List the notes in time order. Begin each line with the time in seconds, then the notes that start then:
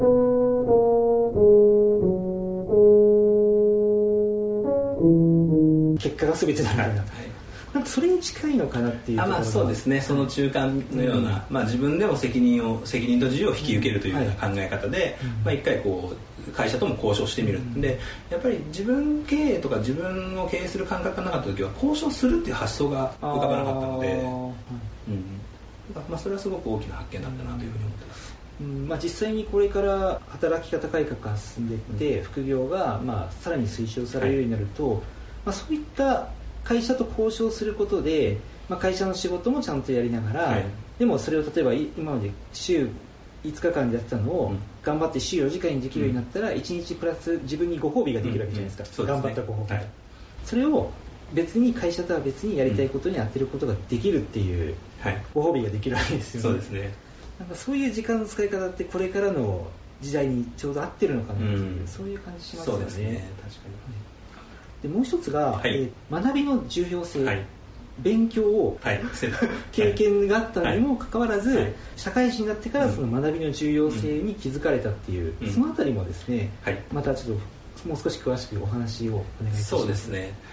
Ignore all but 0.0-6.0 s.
0.00 B3
0.67 A#3
1.35 G#3
2.01 F#3
2.69 G#3
4.64 C#4
5.00 E3
5.47 D#3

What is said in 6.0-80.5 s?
結果が全てだみたいな、はい。なんかそれに近いのかなっていうあまあそうですね。その中間のような、うん。まあ、自分でも責任を責任と自由を引き受けるというようなは考え方で、うん。まあ、一回こう会社とも交渉してみる、うん。でやっぱり自分経営とか自分を経営する感覚がなかった時は交渉するっていう発想が浮かばなかったので、うんまあ、それはすごく大きな発見だったなというふうに思ってます。うんまあ、実際にこれから働き方改革が進んでいって、副業がまあさらに推奨されるようになると、まあ、そういった会社と交渉することで、まあ、会社の仕事もちゃんとやりながら、はい。でもそれを例えばい今まで週 5日間でやってたのを、うん。頑張って週4時間にできるようになったら、1日プラス自分にご褒美ができるわけじゃないですか、うん。そうですね。頑張ったご褒美。が、はい。それを別に会社とは別にやりたいことに当てることができるっていうはい。ご褒美ができるわけですよね。そうですね。なんかそういう時間の使い方ってこれからの時代にちょうど合ってるのかなっていう、うん。そういう感じしますよね。そうですね。確かでもう一つが、はい。えー学びの重要性、はい。勉強を、はい。せ経験があったにもかかわらず、はい。社会人になってからその学びの重要性に気づかれたっていう、うん。そのあたりもですね、はい。またちょっともう少し詳しくお話をお願いします。そうですね